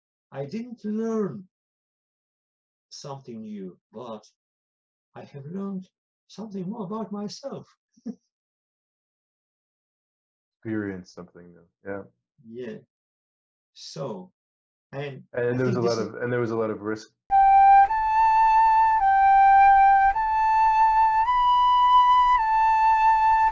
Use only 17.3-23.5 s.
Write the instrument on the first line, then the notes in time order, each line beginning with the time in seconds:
flute
17.30 G5
17.88 A5
18.99 G5
20.13 A5
21.25 B5
22.37 A5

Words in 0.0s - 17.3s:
I didn't learn something new, but I have learned something more about myself. Experience something new. Yeah. Yeah. So, and And there was a lot of and there was a lot of risk